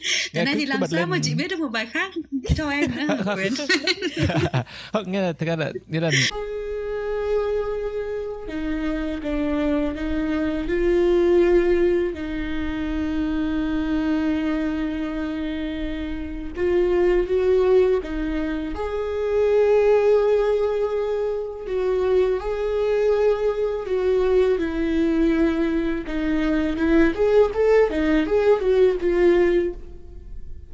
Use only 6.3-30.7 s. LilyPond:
\new Staff \with { instrumentName = "viola" } { \time 4/4 \tempo 4 = 82 gis'2. dis'4 | d'4 dis'4 f'2 | dis'1~ | dis'2 f'4 fis'4 |
dis'4 gis'2.~ | gis'4 fis'4 gis'2 | fis'4 e'2 dis'4 | e'8 gis'8 a'8 dis'8 gis'8 fis'8 f'4 | }